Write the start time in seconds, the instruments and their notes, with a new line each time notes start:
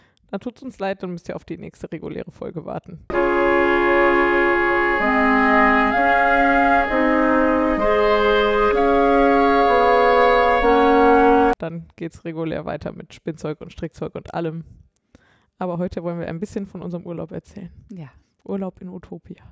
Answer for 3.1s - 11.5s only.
3.10 bassoon C#3, clarinet F4, oboe G#4, flute C#5
4.99 bassoon G#3, clarinet C4, flute D#5
5.91 bassoon C#4, clarinet C#4, flute F5
6.86 bassoon C4, clarinet D#4, flute D#5
7.76 bassoon G#3, clarinet G#4, oboe C5
8.71 bassoon C#4, oboe C#5, flute F5
9.67 bassoon B3
10.61 bassoon A#3, clarinet C#4, flute F#5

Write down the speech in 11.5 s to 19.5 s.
Dann geht es regulär weiter mit Spinnzeug und Strickzeug und allem. Aber heute wollen wir ein bisschen von unserem Urlaub erzählen. ja. Urlaub in Utopia.